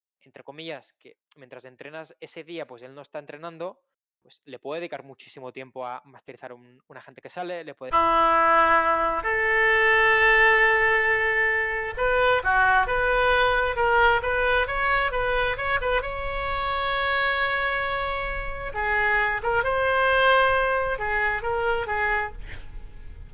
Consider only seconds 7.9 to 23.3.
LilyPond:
\new Staff \with { instrumentName = "oboe" } { \time 4/4 \tempo 4 = 133 e'2. a'4~ | a'1~ | a'4 b'4 fis'4 b'4~ | b'4 ais'4 b'4 cis''4 |
b'4 cis''8 b'8 cis''2~ | cis''1 | gis'4. ais'8 c''2~ | c''4 gis'4 ais'4 gis'4 | }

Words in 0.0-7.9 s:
entre comillas, que mientras entrenas ese día, pues él no está entrenando, pues le puede dedicar muchísimo tiempo a masterizar un, un agente que sale, le puede